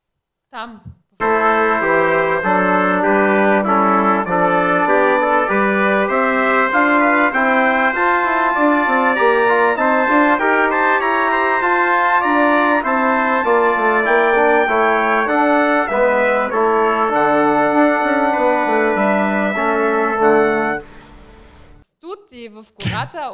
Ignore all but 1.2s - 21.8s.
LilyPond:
<<
  \new Staff \with { instrumentName = "trumpet" } { \time 4/4 \tempo 4 = 98 c''2. b'4 | a'4 d''2. | e''4 f''4 g''4 a''4~ | a''4 ais''4 a''4 g''8 a''8 |
ais''4 a''4 ais''4 a''4~ | a''4 g''2 fis''4 | e''4 cis''4 fis''2~ | fis''4 e''2 fis''4 | }
  \new Staff \with { instrumentName = "trumpet" } { \time 4/4 a'4 g'4 a'4 g'4 | e'4 a'4 g'8 a'8 b'4 | c''4. b'8 c''2 | d''2 c''4 ais'8 c''8 |
cis''8 c''4. d''4 c''4 | d''2 cis''4 a'4 | b'4 a'2. | b'2 a'2 | }
  \new Staff \with { instrumentName = "trombone" } { \time 4/4 e'2 d'2 | cis'4 d'2 g'4~ | g'4 f'4 e'4 f'4~ | f'4 g'8 f'8 dis'8 f'8 g'4~ |
g'4 f'2 e'4 | f'4 e'8 d'8 e'4 d'4 | b4 e'4 d'2~ | d'2 cis'4 a4 | }
  \new Staff \with { instrumentName = "bassoon" } { \time 4/4 a4 e4 fis4 g4~ | g4 f4 b4 g4 | c'4 d'4 c'4 f'8 e'8 | d'8 c'8 ais4 c'8 d'8 dis'4 |
e'4 f'4 d'4 c'4 | ais8 a8 ais4 a4 d'4 | gis4 a4 d4 d'8 cis'8 | b8 a8 g4 a4 d4 | }
>>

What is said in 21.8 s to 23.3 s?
студ и в гората.